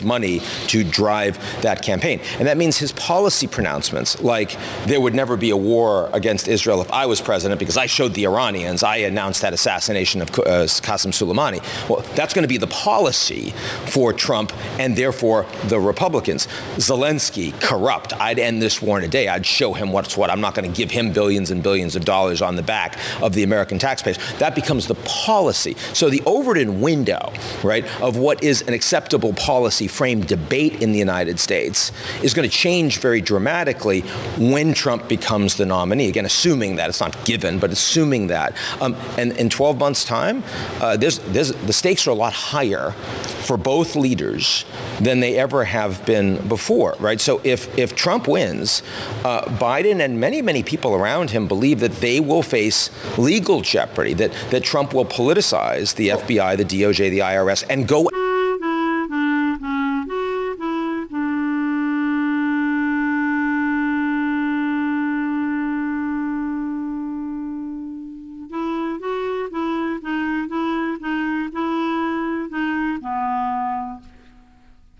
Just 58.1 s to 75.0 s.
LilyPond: \new Staff \with { instrumentName = "clarinet" } { \time 4/4 \tempo 4 = 121 fis'4 e'4 d'4 cis'4 | fis'4 e'4 d'2~ | d'1~ | d'1~ |
d'1~ | d'4 e'4 fis'4 e'4 | dis'4 e'4 dis'4 e'4~ | e'4 dis'4 b2 | }